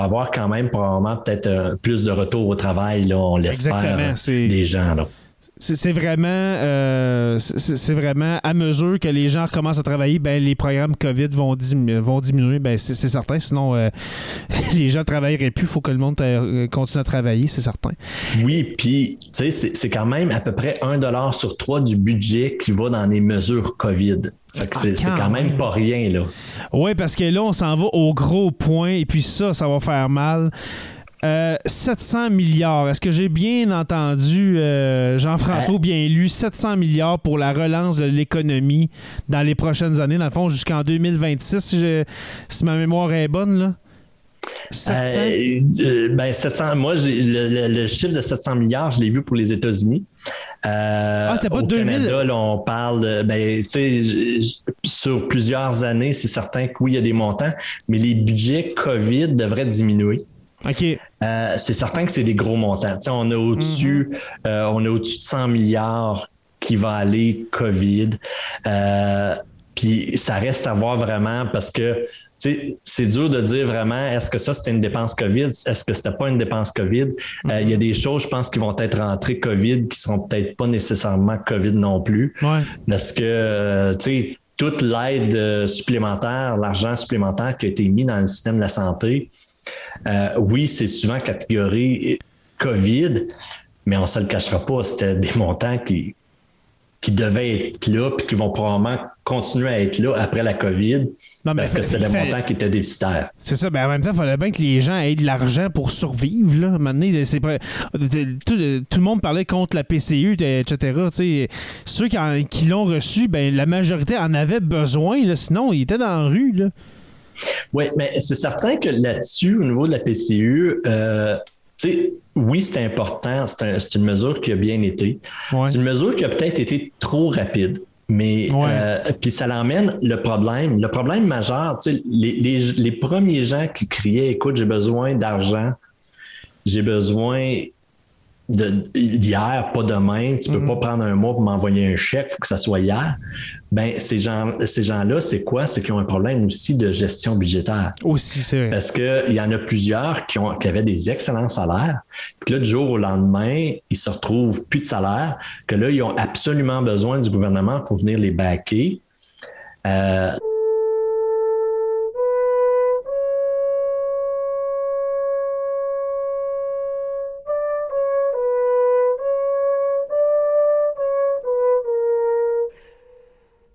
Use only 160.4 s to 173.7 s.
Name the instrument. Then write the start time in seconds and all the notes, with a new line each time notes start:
horn
160.40 A4
162.14 B4
163.05 C#5
167.45 D5
167.90 C#5
168.33 B4
169.18 C#5
170.08 D5
170.96 C#5
171.43 B4
171.84 A#4